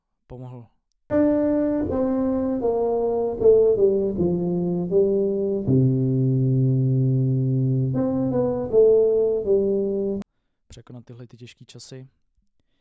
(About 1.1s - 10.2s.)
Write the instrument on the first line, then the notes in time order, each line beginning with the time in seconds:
tuba
1.10 D4
1.89 C4
2.61 A#3
3.40 A3
3.76 G3
4.17 F3
4.90 G3
5.66 C3
7.94 C4
8.32 B3
8.71 A3
9.44 G3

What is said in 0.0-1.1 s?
pomohl